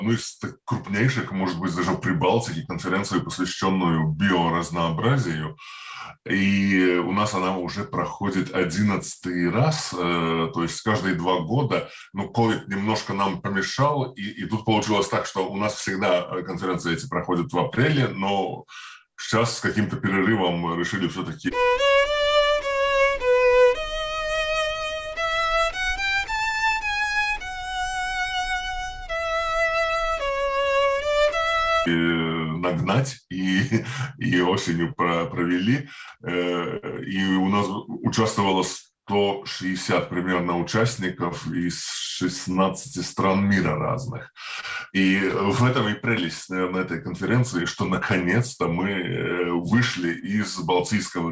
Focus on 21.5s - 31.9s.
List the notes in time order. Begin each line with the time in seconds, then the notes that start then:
21.52 B4
21.78 C#5
22.05 D5
22.61 C#5
23.20 B4
23.75 D#5
25.16 E5
25.72 F#5
25.97 G5
26.27 A5
26.81 G#5
27.40 F#5
29.08 E5
30.19 C#5
31.01 D5
31.32 E5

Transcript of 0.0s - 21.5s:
одну из крупнейших, может быть, даже в Прибалтике, конференцию, посвященную биоразнообразию. И у нас она уже проходит одиннадцатый раз, э, то есть каждые два года. Ну, COVID немножко нам помешал, и, и тут получилось так, что у нас всегда конференции эти проходят в апреле, но Сейчас с каким-то перерывом решили все-таки